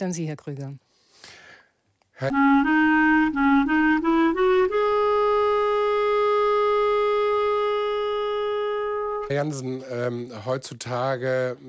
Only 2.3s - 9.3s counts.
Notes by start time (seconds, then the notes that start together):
2.30 C#4
2.63 D#4
3.32 C#4
3.65 D#4
4.00 E4
4.33 F#4
4.68 G#4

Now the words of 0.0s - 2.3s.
an Sie, Herr Krüger. Herr